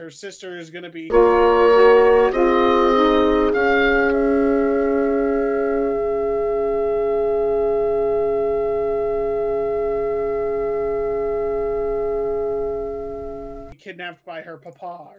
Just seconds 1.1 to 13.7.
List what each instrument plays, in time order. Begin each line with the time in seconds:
1.10 bassoon A#3, saxophone F4, horn A#4, oboe C#5
1.72 saxophone F#4
2.31 bassoon C4, saxophone F4, horn G#4, oboe D#5
2.94 saxophone D#4
3.53 saxophone C#4, bassoon C#4, oboe F5
4.13 oboe E5
5.94 bassoon C#3